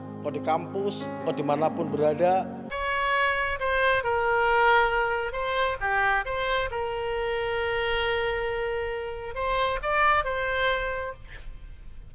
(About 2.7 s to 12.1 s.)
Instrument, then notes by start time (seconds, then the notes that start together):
oboe
2.70 C#5
3.59 C5
4.03 A#4
5.32 C5
5.80 G4
6.25 C5
6.70 A#4
9.34 C5
9.82 D5
10.24 C5